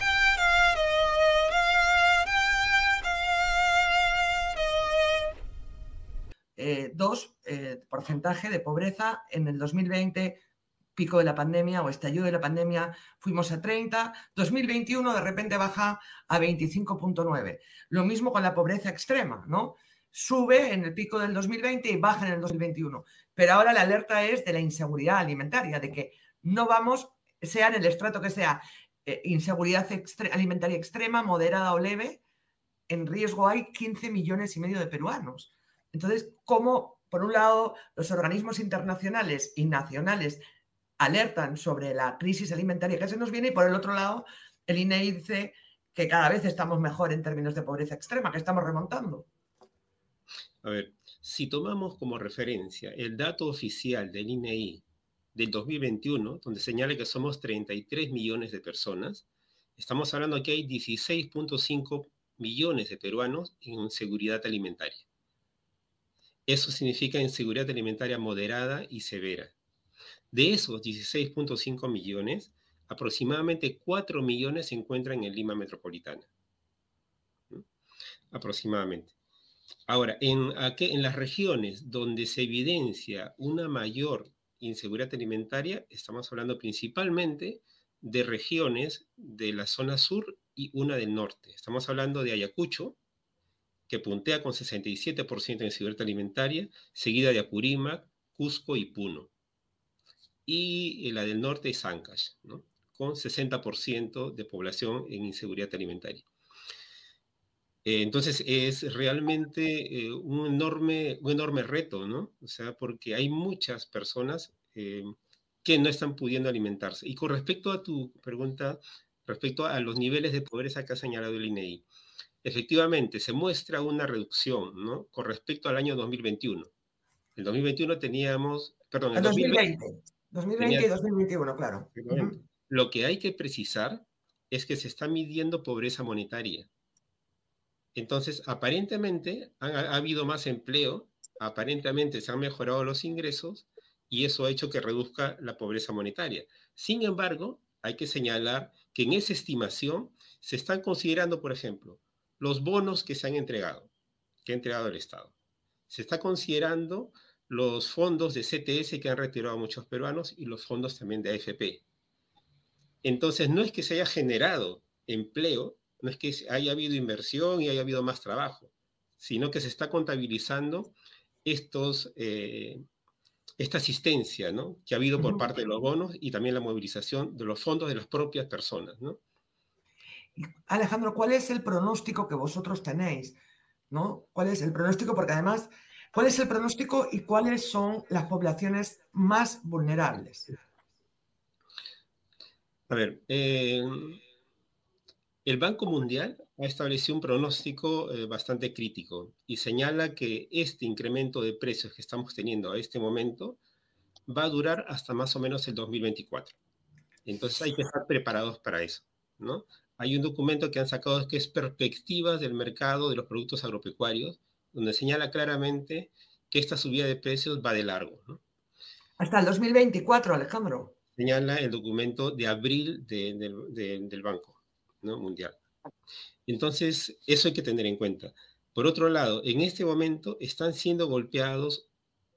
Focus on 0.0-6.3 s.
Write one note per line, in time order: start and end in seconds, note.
0.00 0.37 G5
0.37 0.75 F5
0.75 1.51 D#5
1.51 2.25 F5
2.25 3.01 G5
3.03 4.55 F5
4.55 5.31 D#5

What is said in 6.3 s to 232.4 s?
eh, eh, de pobreza, en el 2020 pico de la pandemia o estallido de la pandemia fuimos a 30, 2021 de repente baja a 25.9. Lo mismo con la pobreza extrema, ¿no? Sube en el pico del 2020 y baja en el 2021. Pero ahora la alerta es de la inseguridad alimentaria, de que no vamos, sea en el estrato que sea, eh, inseguridad alimentaria extrema, moderada o leve, en riesgo hay 15 millones y medio de peruanos. Entonces, ¿cómo, por un lado, los organismos internacionales y nacionales alertan sobre la crisis alimentaria que se nos viene y por el otro lado el INEI dice que cada vez estamos mejor en términos de pobreza extrema, que estamos remontando. A ver, si tomamos como referencia el dato oficial del INEI del 2021, donde señala que somos 33 millones de personas, estamos hablando que hay 16.5 millones de peruanos en inseguridad alimentaria. Eso significa inseguridad alimentaria moderada y severa. De esos 16.5 millones, aproximadamente 4 millones se encuentran en Lima Metropolitana. Aproximadamente. Ahora, en, en las regiones donde se evidencia una mayor inseguridad alimentaria, estamos hablando principalmente de regiones de la zona sur y una del norte. Estamos hablando de Ayacucho, que puntea con 67% de inseguridad alimentaria, seguida de Apurímac, Cusco y Puno y la del norte es Ancash, ¿no? con 60% de población en inseguridad alimentaria. Eh, entonces es realmente eh, un, enorme, un enorme reto, ¿no? O sea, porque hay muchas personas eh, que no están pudiendo alimentarse. Y con respecto a tu pregunta, respecto a los niveles de pobreza que ha señalado el INEI, e efectivamente se muestra una reducción, ¿no? Con respecto al año 2021. En 2021 teníamos, perdón, 2020. 2020 y 2021, claro. Lo que hay que precisar es que se está midiendo pobreza monetaria. Entonces, aparentemente ha, habido más empleo, aparentemente se han mejorado los ingresos y eso ha hecho que reduzca la pobreza monetaria. Sin embargo, hay que señalar que en esa estimación se están considerando, por ejemplo, los bonos que se han entregado, que ha entregado el Estado. Se está considerando los fondos de CTS que han retirado muchos peruanos y los fondos también de AFP. Entonces, no es que se haya generado empleo, no es que haya habido inversión y haya habido más trabajo, sino que se está contabilizando estos, eh, esta asistencia ¿no? que ha habido por parte de los bonos y también la movilización de los fondos de las propias personas. ¿no? Alejandro, ¿cuál es el pronóstico que vosotros tenéis? ¿no? ¿Cuál es el pronóstico? Porque además, ¿cuál es el pronóstico y cuáles son las poblaciones más vulnerables? A ver, eh, el Banco Mundial ha establecido un pronóstico eh, bastante crítico y señala que este incremento de precios que estamos teniendo a este momento va a durar hasta más o menos el 2024. Entonces hay que estar preparados para eso, ¿no? Hay un documento que han sacado que es Perspectivas del mercado de los productos agropecuarios, donde señala claramente que esta subida de precios va de largo, ¿no? Hasta el 2024, Alejandro señala el documento de abril del Banco Mundial. Entonces, eso hay que tener en cuenta. Por otro lado, en este momento están siendo golpeados